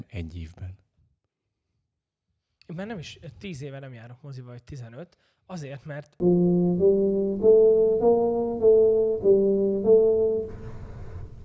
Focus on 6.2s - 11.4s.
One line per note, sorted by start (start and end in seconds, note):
6.20 6.79 F3
6.79 7.39 G3
7.41 8.00 A3
8.00 8.60 A#3
8.60 9.20 A3
9.23 9.83 G3
9.83 10.44 A3